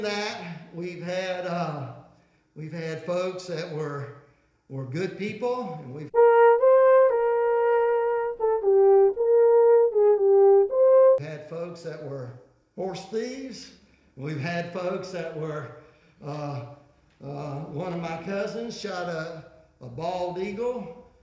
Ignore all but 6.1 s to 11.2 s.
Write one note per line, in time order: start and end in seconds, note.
6.14 6.59 A#4
6.59 7.10 C5
7.10 8.37 A#4
8.39 8.62 A4
8.62 9.13 G4
9.16 9.92 A#4
9.92 10.17 G#4
10.17 10.68 G4
10.69 11.18 C5